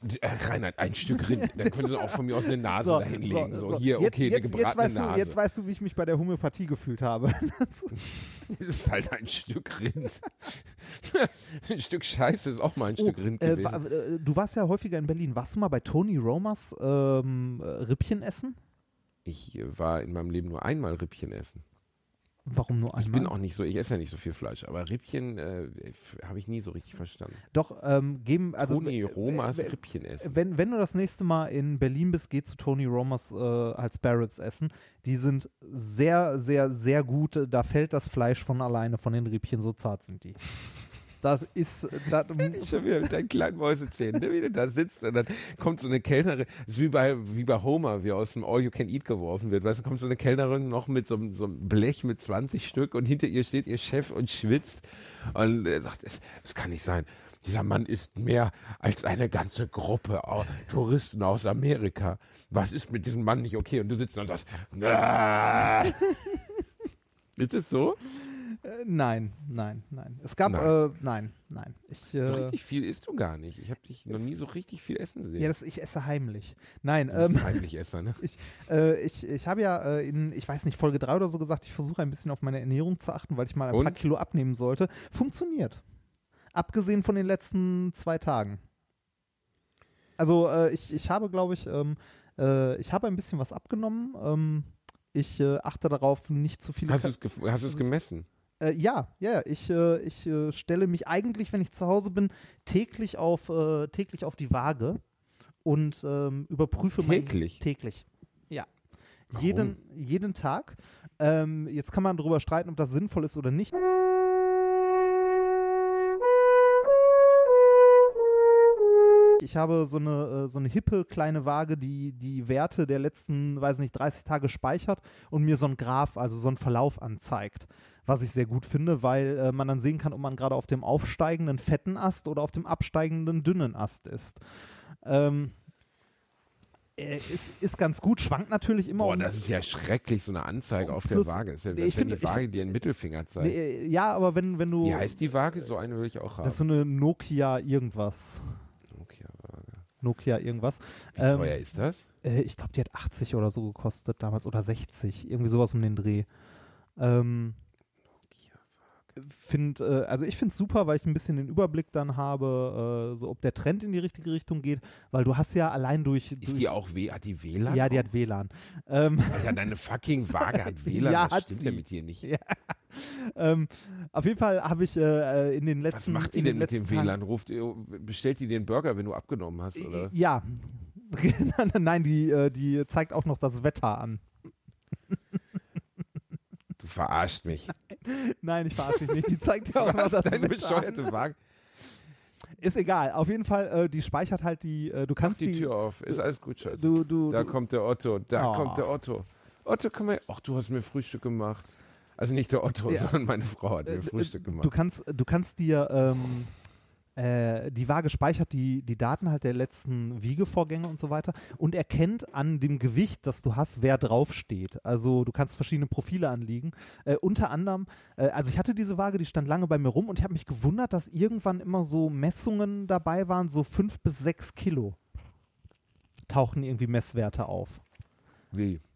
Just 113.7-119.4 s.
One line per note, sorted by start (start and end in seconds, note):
113.73 116.20 F#4
116.20 116.83 B4
116.84 117.46 C#5
117.46 118.09 B4
118.15 118.76 A#4
118.76 119.40 G#4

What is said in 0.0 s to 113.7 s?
äh, Reinhard, ein Stück Rind. Da können sie auch von mir aus eine Nase dahinlegen. So, hier, jetzt, okay, eine jetzt, jetzt, gebratene weißt du, Nase. jetzt weißt du, wie ich mich bei der Homöopathie gefühlt habe. Das ist halt ein Stück Rind. ein Stück Scheiße ist auch mal ein Stück Rind äh, gewesen. äh, du warst ja häufiger in Berlin. Warst du mal bei Tony Romers ähm, äh, Rippchen essen? Ich äh, war in meinem Leben nur einmal Rippchen essen. Warum nur einmal? Ich bin auch nicht so, ich esse ja nicht so viel Fleisch, aber Rippchen äh, habe ich nie so richtig verstanden. Doch, ähm, geben, also Toni Romas Rippchen essen. Wenn, wenn du das nächste Mal in Berlin bist, geh zu Tony Romers äh, halt Spare Ribs essen. Die sind sehr, sehr, sehr gut. Da fällt das Fleisch von alleine von den Rippchen, so zart sind die. Das ist, das, Schon wieder mit deinen kleinen Mäusezähnen, ne, wie du da sitzt und dann kommt so eine Kellnerin, das ist wie bei, wie bei Homer, wie aus dem All You Can Eat geworfen wird, weißt du, kommt so eine Kellnerin noch mit so, einem- so einem Blech mit 20 Stück und hinter ihr steht ihr Chef und schwitzt und er sagt, das, das kann nicht sein. Dieser Mann ist mehr als eine ganze Gruppe Touristen aus Amerika. Was ist mit diesem Mann nicht okay? Und du sitzt da und sagst, "Ah." ist es so? Äh, nein, nein, nein. Es gab, Nein. äh, nein, nein. Ich, äh, So richtig viel isst du gar nicht. Ich habe dich noch nie so richtig viel essen sehen. ja, das, ich esse heimlich. Nein, Du bist ähm, ein Heimlichesser, ne? Ich, äh, ich, ich habe ja äh, in, ich weiß nicht, Folge 3 oder so gesagt, ich versuche ein bisschen auf meine Ernährung zu achten, weil ich mal ein Und? paar Kilo abnehmen sollte. Funktioniert. Abgesehen von den letzten zwei Tagen. Also äh, ich, ich habe, glaube ich, ähm, äh, ich habe ein bisschen was abgenommen. Ähm, ich äh, achte darauf, nicht zu viele gef- hast du es gemessen? Äh, ja, ja, ich, äh, ich äh, stelle mich eigentlich, wenn ich zu Hause bin, täglich auf, äh, täglich auf die Waage und ähm, überprüfe mein- Täglich? täglich. Ja. Jeden, jeden Tag. Ähm, jetzt kann man darüber streiten, ob das sinnvoll ist oder nicht.